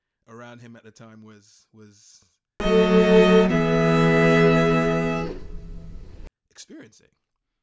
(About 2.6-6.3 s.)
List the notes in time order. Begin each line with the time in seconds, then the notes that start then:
2.60 F#3 A3 A4 D#5
3.48 E3 B3 G#4 E5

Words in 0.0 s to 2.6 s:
around him at the time was was